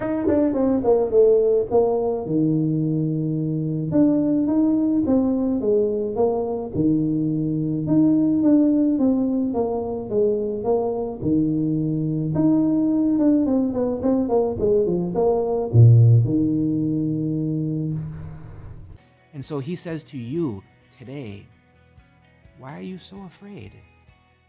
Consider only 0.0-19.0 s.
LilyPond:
\new Staff \with { instrumentName = "tuba" } { \time 4/4 \tempo 4 = 107 dis'8 d'8 c'8 ais8 a4 ais4 | dis2. d'4 | dis'4 c'4 gis4 ais4 | dis2 dis'4 d'4 |
c'4 ais4 gis4 ais4 | dis2 dis'4. d'8 | c'8 b8 c'8 ais8 gis8 f8 ais4 | ais,4 dis2. | }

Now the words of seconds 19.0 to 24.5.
And so he says to you today, Why are you so afraid?